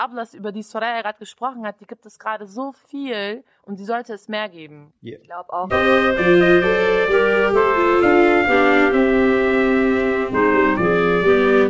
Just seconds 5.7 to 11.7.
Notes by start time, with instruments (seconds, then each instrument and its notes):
5.70 tuba C4, viola G4, clarinet C5, trumpet D#5
6.16 tuba F3, viola F4, trumpet D5
6.40 trumpet D#5
6.60 tuba F#3, viola A4, trumpet D5
7.07 tuba G3, viola G4, clarinet A#4
7.53 tuba A3, clarinet A4, trumpet C5
7.75 viola F4
8.01 tuba D4, trumpet F5
8.47 tuba B3, viola D4, clarinet G4
8.91 viola C4, tuba C4, trumpet E5
10.32 tuba G#3, clarinet D#4, trumpet C5
10.52 tuba G3
10.76 tuba F3, clarinet G#4, trumpet D5
11.22 tuba G3, viola B3, clarinet G4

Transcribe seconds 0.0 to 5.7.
Ablas, über die Soraya gerade gesprochen hat, die gibt es gerade so viel und die sollte es mehr geben. Ich glaube auch.